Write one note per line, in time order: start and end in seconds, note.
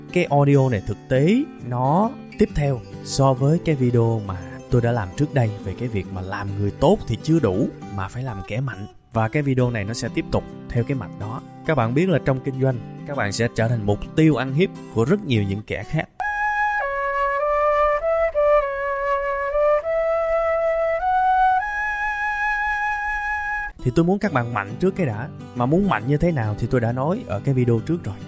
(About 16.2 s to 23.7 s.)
16.20 16.80 G#5
16.80 17.39 C#5
17.39 17.99 D5
18.00 18.30 E5
18.34 18.61 D5
18.61 19.50 C#5
19.50 19.80 D5
19.82 20.99 E5
20.99 21.59 F#5
21.59 23.69 G#5